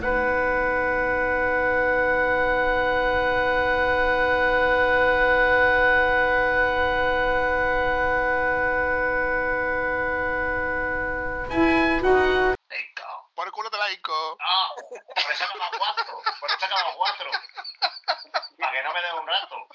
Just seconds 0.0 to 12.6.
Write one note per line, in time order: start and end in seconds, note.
0.00 11.45 B3
0.00 11.46 D#4
0.00 12.55 B4
0.00 11.47 F#5
11.49 12.01 E4
11.49 12.02 E4
11.49 12.02 G#5
12.01 12.55 D#4
12.01 12.55 F#4
12.01 12.55 F#5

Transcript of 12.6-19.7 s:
¡Cinco! Por el culo de la Ico. No, por eso acabamos cuatro. Por eso acabamos cuatro. Para que no me dé un rato.